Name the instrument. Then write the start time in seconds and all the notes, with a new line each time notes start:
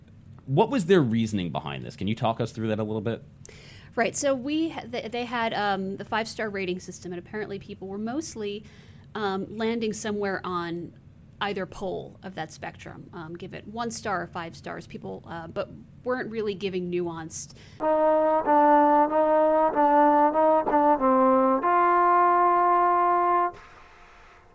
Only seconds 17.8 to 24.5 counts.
trombone
17.80 D#4
18.45 D4
19.09 D#4
19.73 D4
20.32 D#4
20.70 D4
20.98 C4
21.62 F4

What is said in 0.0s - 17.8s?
what was their reasoning behind this? Can you talk us through that a little bit? Right. So we they they had um, the five star rating system, and apparently people were mostly um, landing somewhere on either pole of that spectrum. Um, give it one star or five stars. People, uh, but weren't really giving nuanced